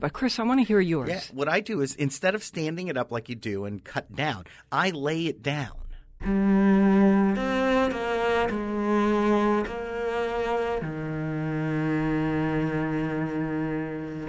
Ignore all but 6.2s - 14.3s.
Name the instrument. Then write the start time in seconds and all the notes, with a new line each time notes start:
cello
6.24 G3
7.35 C4
7.90 A#3
8.49 G#3
9.66 A#3
10.82 D#3